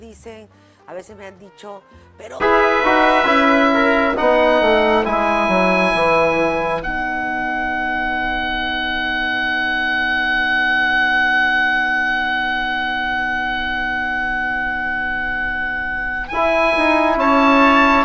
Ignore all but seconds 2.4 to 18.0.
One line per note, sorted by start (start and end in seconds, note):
2.40 2.81 E4
2.40 2.83 G#4
2.40 3.71 B4
2.40 4.17 E5
2.84 3.25 D#4
2.84 3.25 F#4
3.25 4.13 C#4
3.25 4.13 E4
3.73 4.16 A#4
4.16 4.61 B3
4.16 5.04 D#4
4.16 17.17 B4
4.16 5.05 F#5
4.61 5.05 A3
5.04 5.48 G#3
5.04 6.80 E4
5.04 6.81 G#5
5.48 5.92 F#3
5.94 6.82 E3
6.80 16.30 B3
6.80 16.29 D#4
6.80 16.28 F#5
16.28 16.75 E4
16.28 18.04 E4
16.28 17.16 G#5
16.76 17.17 D#4
17.17 18.04 C#4
17.17 18.04 C#5
17.17 18.04 A5